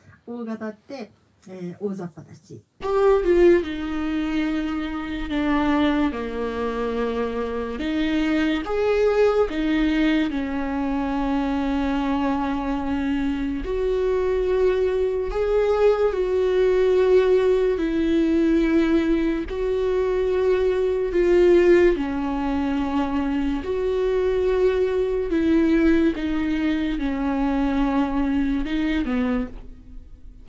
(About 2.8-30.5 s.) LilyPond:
\new Staff \with { instrumentName = "viola" } { \time 4/4 \tempo 4 = 72 g'8 f'8 dis'2 d'4 | ais2 dis'4 gis'4 | dis'4 cis'2.~ | cis'4 fis'2 gis'4 |
fis'2 e'2 | fis'2 f'4 cis'4~ | cis'4 fis'2 e'4 | dis'4 cis'2 dis'8 b8 | }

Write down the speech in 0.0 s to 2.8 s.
大型って、えー、大雑把だし、